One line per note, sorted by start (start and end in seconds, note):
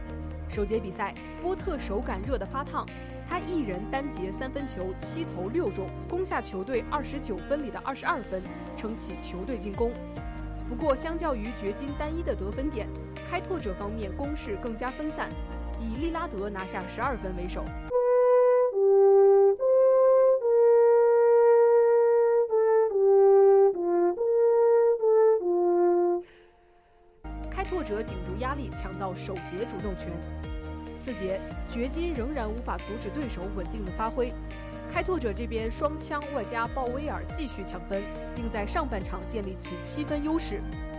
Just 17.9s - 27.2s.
17.90 18.72 B4
18.72 19.55 G4
19.59 20.40 C5
20.40 22.49 A#4
22.49 22.90 A4
22.90 23.73 G4
23.74 24.15 F4
24.17 24.99 A#4
24.99 25.40 A4
25.40 26.23 F4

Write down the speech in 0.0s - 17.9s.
首节比赛，波特手感热得发烫，他一人单节三分球七投六中，攻下球队二十九分里的二十二分，撑起球队进攻。不过，相较于掘金单一的得分点，开拓者方面攻势更加分散，以利拉德拿下十二分为首，